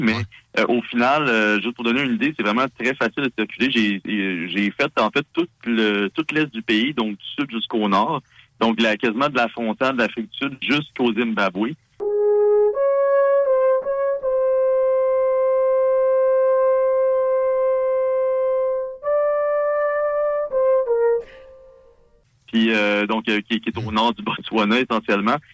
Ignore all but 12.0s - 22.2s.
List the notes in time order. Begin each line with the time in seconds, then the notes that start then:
12.00 G#4
12.73 C#5
13.45 C5
13.82 C#5
14.21 C5
19.02 D5
20.51 C5
20.87 A#4